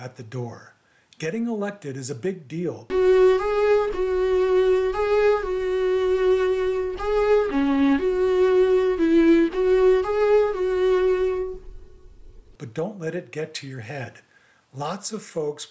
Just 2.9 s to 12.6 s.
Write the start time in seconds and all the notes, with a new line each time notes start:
2.90 F#4
3.39 G#4
3.93 F#4
4.93 G#4
5.42 F#4
6.98 G#4
7.50 C#4
7.98 F#4
8.98 E4
9.53 F#4
10.03 G#4
10.53 F#4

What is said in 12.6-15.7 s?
but don't let it get to your head. Lots of folks